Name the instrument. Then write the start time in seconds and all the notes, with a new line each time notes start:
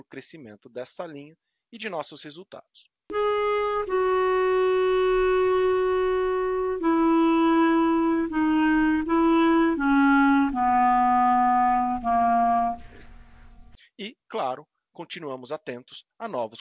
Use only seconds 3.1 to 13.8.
clarinet
3.10 G#4
3.87 F#4
6.80 E4
8.29 D#4
9.05 E4
9.76 C#4
10.52 B3
12.01 A#3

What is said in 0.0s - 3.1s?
o crescimento dessa linha e de nossos resultados.